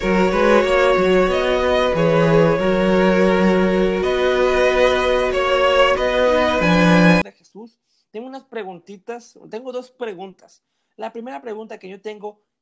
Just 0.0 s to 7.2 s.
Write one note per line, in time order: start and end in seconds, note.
0.00 0.32 F#3
0.00 1.94 F#4
0.00 0.31 A#4
0.00 1.27 C#5
0.31 0.63 G#3
0.31 0.63 B4
0.63 0.95 A#3
0.63 1.61 C#5
0.97 1.27 F#3
1.27 1.91 B3
1.27 1.95 D#5
1.63 2.58 B4
1.94 2.58 E3
1.94 2.58 G#4
1.94 4.02 C#5
2.58 4.01 F#3
2.58 6.26 F#4
2.58 4.03 A#4
4.01 5.31 B3
4.01 5.31 B4
4.01 5.31 D#5
5.31 5.96 A#3
5.31 5.95 C#5
5.31 5.96 C#5
5.95 6.60 B3
5.95 7.22 B4
5.95 6.61 D#5
6.26 6.59 D#4
6.60 7.22 F3
6.60 7.22 D4
6.60 7.22 G#5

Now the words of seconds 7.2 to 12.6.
de Jesús, tengo unas preguntitas, tengo dos preguntas. la primera pregunta que yo tengo,